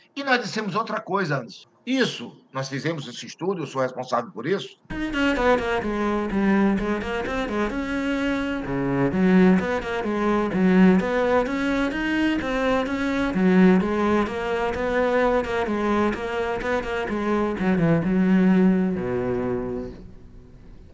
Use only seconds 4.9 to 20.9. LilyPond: \new Staff \with { instrumentName = "cello" } { \time 4/4 \tempo 4 = 128 dis'8 cis'8 b8 ais8 gis4 g4 | gis8 ais8 c'8 gis8 cis'2 | cis4 fis4 b8 ais8 gis4 | fis4 b4 cis'4 dis'4 |
c'4 cis'4 fis4 gis4 | ais4 b4. ais8 gis4 | ais4 b8 ais8 gis4 fis8 e8 | fis2 b,2 | }